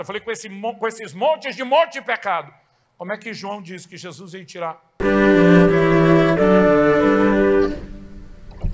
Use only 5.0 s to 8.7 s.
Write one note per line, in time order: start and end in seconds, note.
5.00 5.34 G3
5.00 5.69 D4
5.00 6.35 G4
5.00 5.69 B4
5.34 5.68 F3
5.69 6.36 E3
5.69 6.37 E4
5.69 6.37 C#5
6.35 6.67 F#3
6.35 7.73 D4
6.35 7.35 A4
6.35 6.99 D5
6.67 7.01 D3
6.99 7.69 G3
6.99 7.66 B4
7.35 7.69 G4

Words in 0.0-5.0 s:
Eu falei, com, esse, com esses montes de monte de pecado, como é que João diz que Jesus ia tirar